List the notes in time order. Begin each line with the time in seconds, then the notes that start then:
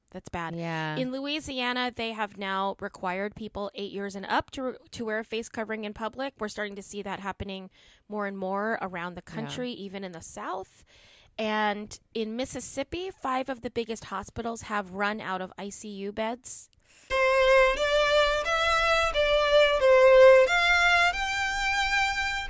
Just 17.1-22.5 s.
17.10 C5
17.76 D5
18.45 E5
19.13 D5
19.80 C5
20.46 F5
21.13 G5